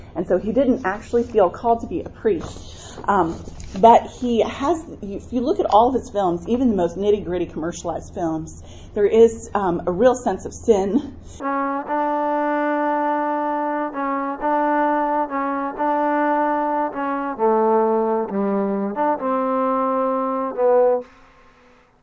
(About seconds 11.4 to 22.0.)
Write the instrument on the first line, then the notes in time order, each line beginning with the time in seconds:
trombone
11.40 C#4
11.87 D4
13.92 C#4
14.40 D4
15.28 C#4
15.77 D4
16.92 C#4
17.37 A3
18.29 G3
18.95 D4
19.18 C4
20.55 B3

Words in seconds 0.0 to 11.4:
And so he didn't actually feel called to be a priest. Um, but he has, if you look at all of his films, even the most nitty gritty commercialized films, there is um, a real sense of sin